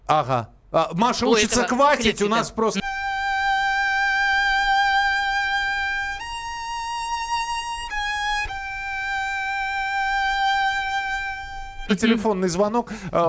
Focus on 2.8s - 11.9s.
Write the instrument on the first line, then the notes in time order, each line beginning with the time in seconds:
violin
2.80 G5
6.19 A#5
7.90 G#5
8.48 G5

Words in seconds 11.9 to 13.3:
Мгм. телефонный звонок а,